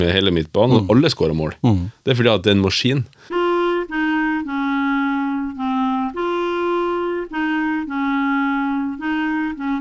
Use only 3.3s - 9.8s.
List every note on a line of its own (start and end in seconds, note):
3.30 3.86 F4
3.88 4.44 D#4
4.44 5.55 C#4
5.55 6.12 C4
6.13 7.26 F4
7.30 7.86 D#4
7.86 8.98 C#4
8.98 9.54 D#4
9.55 9.81 C#4